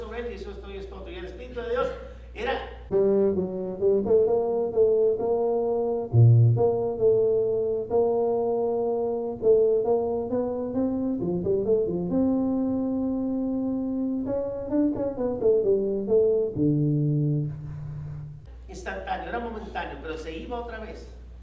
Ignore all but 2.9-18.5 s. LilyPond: \new Staff \with { instrumentName = "tuba" } { \time 4/4 \tempo 4 = 132 g4 fis4 g8 a8 ais4 | a4 ais2 ais,4 | ais4 a2 ais4~ | ais2~ ais16 a4 ais8.~ |
ais16 b4 c'4 f8 g8 a8 f16~ | f16 c'2.~ c'8.~ | c'4 cis'4 d'8 cis'8 b8 a8 | g4 a4 d2 | }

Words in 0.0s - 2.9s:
sobre él y hizo esto y esto. Y el Espíritu de Dios era